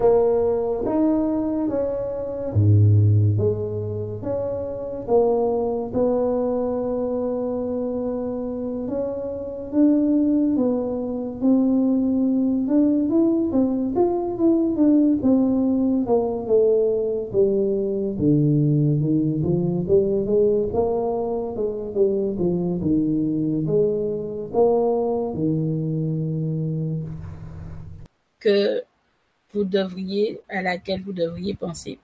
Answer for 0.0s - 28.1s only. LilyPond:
\new Staff \with { instrumentName = "tuba" } { \time 4/4 \tempo 4 = 71 ais4 dis'4 cis'4 gis,4 | gis4 cis'4 ais4 b4~ | b2~ b8 cis'4 d'8~ | d'8 b4 c'4. d'8 e'8 |
c'8 f'8 e'8 d'8 c'4 ais8 a8~ | a8 g4 d4 dis8 f8 g8 | gis8 ais4 gis8 g8 f8 dis4 | gis4 ais4 dis2 | }